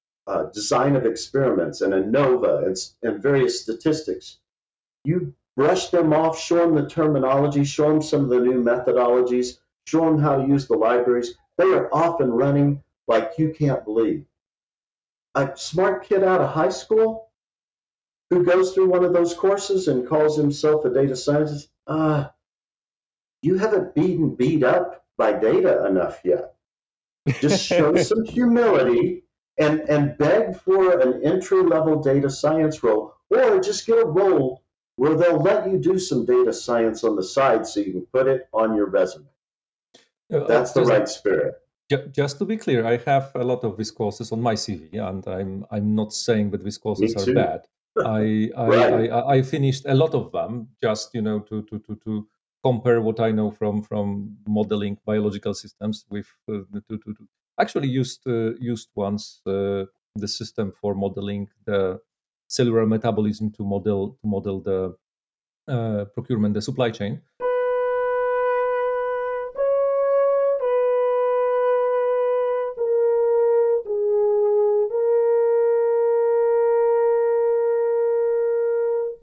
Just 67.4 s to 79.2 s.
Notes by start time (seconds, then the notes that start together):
67.40 B4
69.55 C#5
70.59 B4
72.77 A#4
73.85 G#4
74.90 A#4